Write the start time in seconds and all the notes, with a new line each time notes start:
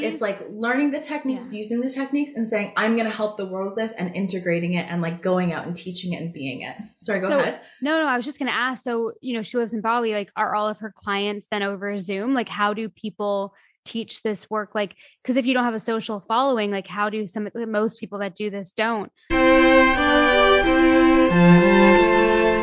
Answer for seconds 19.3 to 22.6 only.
19.30 C4 E4 C5 G5
19.94 B3 D4 D5
20.32 G4
20.63 C4 E4 C5
21.29 F3 F4 A5
21.61 G3
21.97 A3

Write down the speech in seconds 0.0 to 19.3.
it's like learning the techniques, yeah. using the techniques and saying, I'm going to help the world with this and integrating it and like going out and teaching it and being it. Sorry, go so, ahead. No, no, I was just going to ask. So, you know, she lives in Bali. Like, are all of her clients then over Zoom? Like, how do people teach this work like because if you don't have a social following like how do some most people that do this don't?